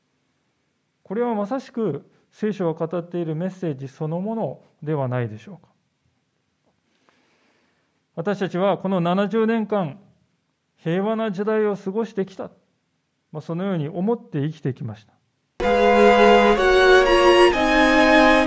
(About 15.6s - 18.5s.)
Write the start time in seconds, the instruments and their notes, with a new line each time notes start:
15.60 cello G#3, viola G#4, violin B4 F5
16.55 cello A#3, viola F#4, violin C#5 F#5
17.05 viola F4, violin A#5
17.52 cello C4, viola D#4, violin D#5 G#5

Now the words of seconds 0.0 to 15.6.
これはまさしく聖書が語っているメッセージそのものではないでしょうか。私たちはこの70年間、平和な時代を過ごしてきた。まあ、そのように思って生きてきました。